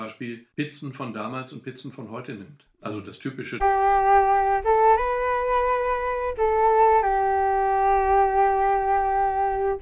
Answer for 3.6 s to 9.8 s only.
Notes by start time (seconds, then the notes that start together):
3.60 G4
4.64 A4
4.96 B4
6.37 A4
7.02 G4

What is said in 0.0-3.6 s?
Beispiel Pizzen von damals und Pizzen von heute nimmt. Also das typische